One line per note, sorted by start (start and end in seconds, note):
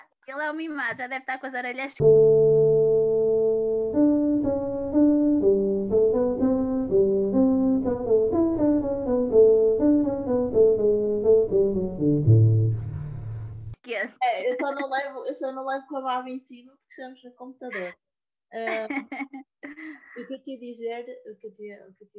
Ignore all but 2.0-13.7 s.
2.00 3.93 A3
3.93 4.42 D4
4.43 4.92 C#4
4.92 5.41 D4
5.41 5.89 G3
5.90 6.13 A3
6.13 6.37 B3
6.39 6.88 C4
6.90 7.32 G3
7.32 7.81 C4
7.84 8.06 B3
8.06 8.30 A3
8.32 8.56 E4
8.58 8.81 D4
8.81 9.06 C#4
9.06 9.30 B3
9.31 9.78 A3
9.78 10.03 D4
10.03 10.26 C#4
10.26 10.51 B3
10.53 10.77 A3
10.77 11.23 G#3
11.23 11.48 A3
11.50 11.74 G3
11.74 11.98 F#3
11.98 12.22 D3
12.25 12.74 A2